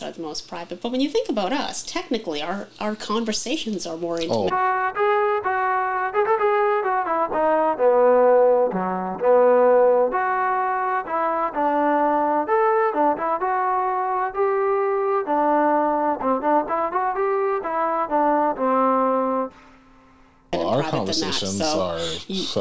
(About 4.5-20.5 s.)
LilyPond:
\new Staff \with { instrumentName = "trombone" } { \time 4/4 \tempo 4 = 128 fis'4 gis'4 fis'4. gis'16 a'16 | gis'4 fis'8 e'8 dis'4 b4~ | b4 fis4 b2 | fis'2 e'4 d'4~ |
d'4 a'4 d'8 e'8 fis'4~ | fis'4 g'2 d'4~ | d'4 c'8 d'8 e'8 fis'8 g'4 | e'4 d'4 c'2 | }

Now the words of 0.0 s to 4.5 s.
are the most private. But when you think about us, technically our, our conversations are more oh, intimate